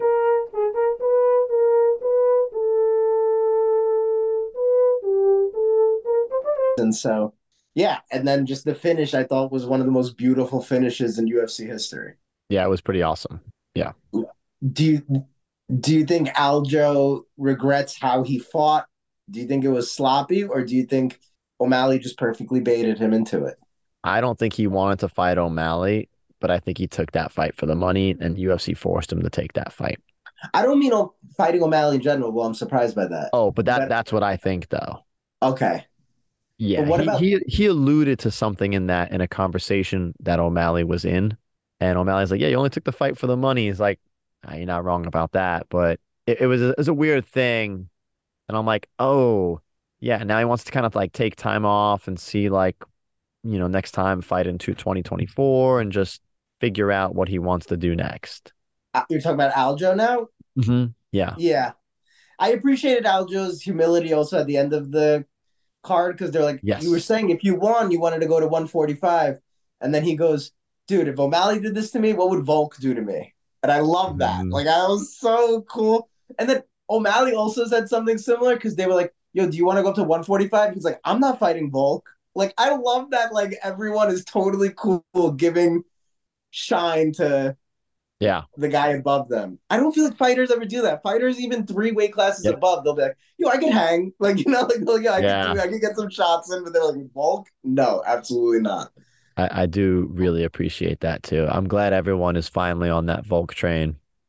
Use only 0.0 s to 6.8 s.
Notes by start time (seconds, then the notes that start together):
0.00 A#4
0.53 G#4
0.74 A#4
1.00 B4
1.49 A#4
2.01 B4
2.52 A4
4.54 B4
5.02 G4
5.53 A4
6.04 A#4
6.30 C5
6.44 D5
6.56 C5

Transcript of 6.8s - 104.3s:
And so yeah, and then just the finish I thought was one of the most beautiful finishes in UFC history. Yeah, it was pretty awesome. Yeah. Do you do you think Aljo regrets how he fought? Do you think it was sloppy, or do you think O'Malley just perfectly baited him into it? I don't think he wanted to fight O'Malley, but I think he took that fight for the money, and UFC forced him to take that fight. I don't mean o- fighting O'Malley in general. Well, I'm surprised by that. Oh, but that That- that's what I think, though. Okay. Yeah, But what he, about- he he alluded to something in that in a conversation that O'Malley was in, and O'Malley's like, "Yeah, you only took the fight for the money." He's like, ah, "You're not wrong about that," but it, it was a, it was a weird thing, and I'm like, "Oh, yeah." Now he wants to kind of like take time off and see like you know, next time fight into 2024 and just figure out what he wants to do next. Uh, You're talking about Aljo now? Mm-hmm. Yeah. Yeah. I appreciated Aljo's humility also at the end of the card because they're like, Yes. you were saying if you won, you wanted to go to 145. And then he goes, dude, if O'Malley did this to me, what would Volk do to me? And I love that. Mhm. Like, that was so cool. And then O'Malley also said something similar because they were like, yo, do you want to go up to 145? He's like, I'm not fighting Volk. Like, I love that, like, everyone is totally cool giving shine to Yeah. the guy above them. I don't feel like fighters ever do that. Fighters, even three weight classes Yep. above, they'll be like, "Yo, I can hang." Like you know, like, like yeah, I, Yeah. Can I can get some shots in, but they're like, "Volk? No, absolutely not." I, I do really appreciate that too. I'm glad everyone is finally on that Volk train.